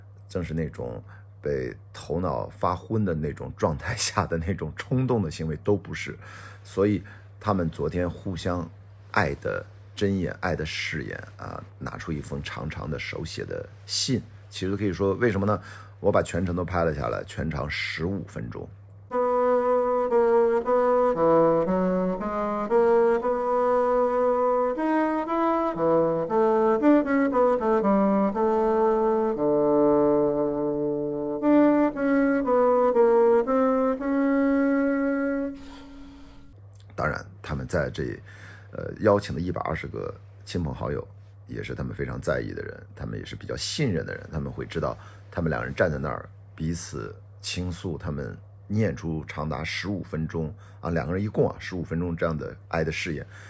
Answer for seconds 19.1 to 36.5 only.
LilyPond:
\new Staff \with { instrumentName = "bassoon" } { \time 4/4 \tempo 4 = 117 b2 ais4 b4 | e4 fis4 gis4 ais4 | b2. dis'4 | e'4 e4 a4 d'8 cis'8 |
b8 a8 g4 a2 | d1 | d'4 cis'4 b4 ais4 | c'4 cis'2. | }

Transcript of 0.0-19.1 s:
正是那种被头脑发昏的那种状态下的那种冲动的行为都不是。所以他们昨天互相爱的真眼、爱的誓言啊，拿出一封长长的手写的信，其实可以说为什么呢？我把全程都拍了下来，全长十五分钟。